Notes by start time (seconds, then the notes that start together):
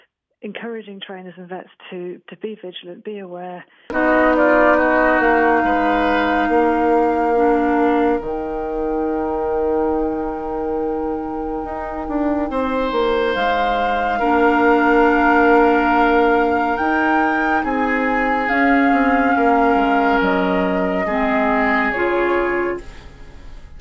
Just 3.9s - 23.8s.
3.90 B3 D#4 F#4 D#5
4.35 F4 D5
4.76 F#4 D#5
5.19 A#3 F5
5.63 G#3 B4
6.48 A#3 A#4
7.35 D4
8.19 D#3 D#4 G5
11.64 D#4
12.08 D4
12.49 C4 C5
12.91 A#3
13.34 G#3 F5
14.19 A#3 D4 A#4
16.77 D#4 G5
17.63 C4 G#4 G#5
18.48 C#4 F5
18.92 C4
19.36 A#3 A#4
19.74 G#3
20.21 F#3 D#5
21.05 G#3 C4 G#4
21.91 C#3 F4 C#5